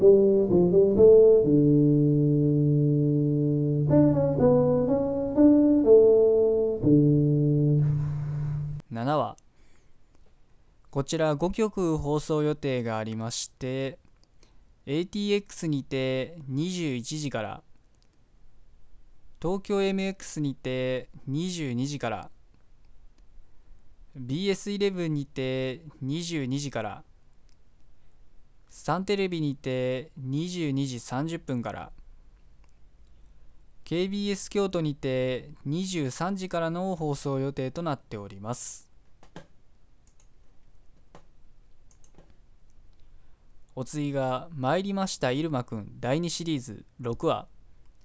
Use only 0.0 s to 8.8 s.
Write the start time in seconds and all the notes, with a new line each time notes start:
0.00 G3
0.50 F3
0.71 G3
0.96 A3
1.43 D3
3.89 D4
4.13 C#4
4.39 B3
4.87 C#4
5.35 D4
5.84 A3
6.83 D3